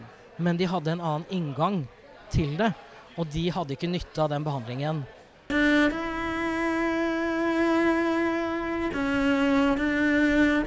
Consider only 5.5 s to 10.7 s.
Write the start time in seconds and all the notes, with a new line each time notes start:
5.50 D4
5.91 E4
8.93 C#4
9.77 D4